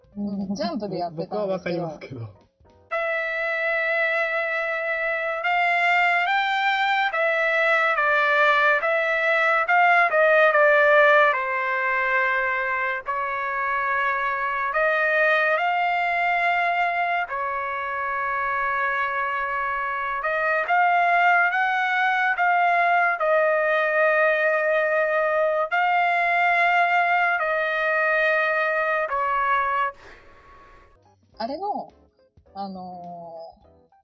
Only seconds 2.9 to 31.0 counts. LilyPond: \new Staff \with { instrumentName = "trumpet" } { \time 4/4 \tempo 4 = 71 e''2. f''4 | g''4 e''4 d''4 e''4 | f''8 dis''8 d''4 c''2 | cis''2 dis''4 f''4~ |
f''4 cis''2.~ | cis''8 dis''8 f''4 fis''4 f''4 | dis''2. f''4~ | f''4 dis''2 cis''4 | }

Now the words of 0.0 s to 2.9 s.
うんジャンプでやって僕はわかりたんですけど、ますけど。